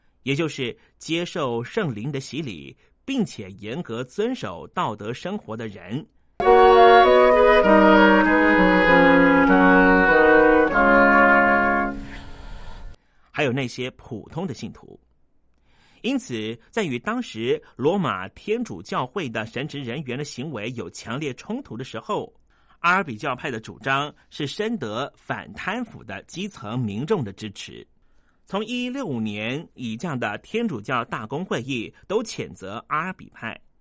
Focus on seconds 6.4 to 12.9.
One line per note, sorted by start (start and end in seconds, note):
6.40 7.02 A#3
6.40 7.31 F#4
6.40 7.32 C#5
6.40 6.73 F#5
6.75 7.04 F5
7.02 7.63 B3
7.02 7.95 D#5
7.31 7.62 G#4
7.31 7.62 B4
7.62 8.24 G3
7.62 8.86 D#4
7.62 8.24 A#4
7.95 8.26 C#5
8.24 8.56 G#3
8.24 9.47 G#4
8.24 9.47 B4
8.56 8.85 F#3
8.85 9.46 F3
8.85 10.08 C#4
9.47 10.08 F#3
9.47 10.70 F#4
9.47 10.06 A#4
10.06 10.69 D#3
10.06 10.68 D#4
10.06 10.67 B4
10.68 11.92 C#3
10.68 11.91 G#3
10.68 11.95 F4
10.68 11.90 C#5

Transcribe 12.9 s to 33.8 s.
还有那些普通的信徒。因此，在与当时罗马天主教会的神职人员的行为有强烈冲突的时候，阿尔比教派的主张是深得反贪腐的基层民众的支持。从一一六五年以降的天主教大公会议都谴责阿尔比派，